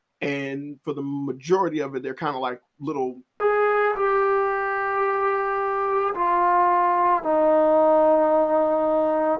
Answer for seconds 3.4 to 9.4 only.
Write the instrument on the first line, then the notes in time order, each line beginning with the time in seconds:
trombone
3.40 G#4
3.96 G4
6.14 F4
7.22 D#4